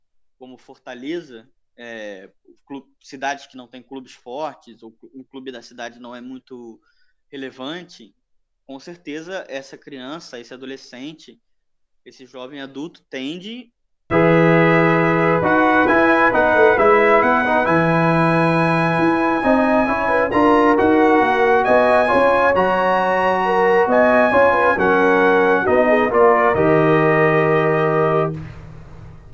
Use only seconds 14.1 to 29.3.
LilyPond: <<
  \new Staff \with { instrumentName = "trumpet" } { \time 4/4 \tempo 4 = 135 e''2. fis''4 | gis''4 fis''4 e''4 fis''4 | gis''1~ | gis''2 ais''4 fis''4~ |
fis''4 gis''2 ais''4~ | ais''2 gis''2 | fis''2 dis''4 d''4 | dis''1 | }
  \new Staff \with { instrumentName = "horn" } { \time 4/4 b'1~ | b'1~ | b'1 | dis''4 cis''8 b'8 ais'2~ |
ais'4 dis''4 cis''2~ | cis''4 ais'4 dis''4 cis''8 b'8 | ais'2 fis'8 gis'8 ais'4~ | ais'1 | }
  \new Staff \with { instrumentName = "trombone" } { \time 4/4 gis'2. fis'4 | e'4 dis'4 e'4. dis'8 | e'1 | dis'4 e'4 f'4 fis'4~ |
fis'2 f'4 fis'4~ | fis'2. f'4 | cis'2 dis'4 f'4 | g'1 | }
  \new Staff \with { instrumentName = "tuba" } { \time 4/4 e2. dis'4 | e'4 b8 a8 gis4 b4 | e2. e'4 | c'4 cis'4 d'4 dis'4 |
ais4 b4 cis'4 fis4~ | fis2 b4 cis'4 | fis2 b4 ais4 | dis1 | }
>>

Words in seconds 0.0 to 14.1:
como fortaleza, é, clube, cidades que não têm clubes fortes, ou um clube da cidade não é muito relevante, com certeza essa criança, esse adolescente, esse jovem adulto tende